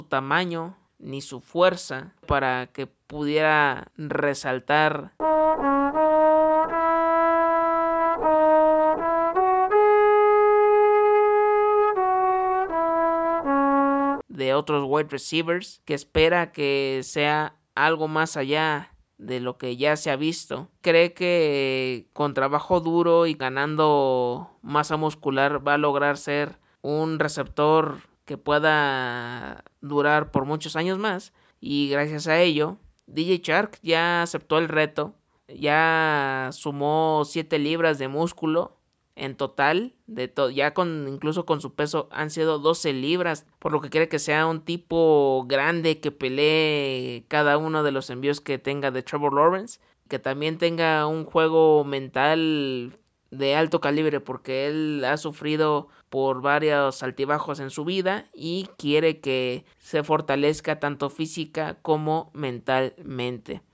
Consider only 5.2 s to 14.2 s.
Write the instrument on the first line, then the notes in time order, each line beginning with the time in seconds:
trombone
5.20 D#4
5.60 C#4
5.93 D#4
6.69 E4
8.22 D#4
8.98 E4
9.35 F#4
9.70 G#4
11.95 F#4
12.69 E4
13.43 C#4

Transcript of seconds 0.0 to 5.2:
tamaño ni su fuerza para que pudiera resaltar